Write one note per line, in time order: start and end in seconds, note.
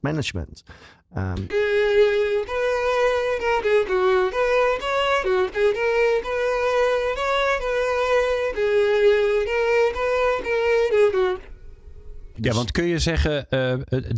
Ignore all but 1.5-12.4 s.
1.50 2.44 G#4
2.47 3.39 B4
3.39 3.62 A#4
3.62 3.86 G#4
3.88 4.31 F#4
4.31 4.78 B4
4.80 5.24 C#5
5.24 5.48 F#4
5.54 5.74 G#4
5.74 6.21 A#4
6.23 7.15 B4
7.15 7.59 C#5
7.59 8.53 B4
8.55 9.46 G#4
9.46 9.92 A#4
9.94 10.41 B4
10.43 10.90 A#4
10.90 11.13 G#4
11.13 11.36 F#4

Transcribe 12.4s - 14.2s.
Ja, want kun je zeggen, uh,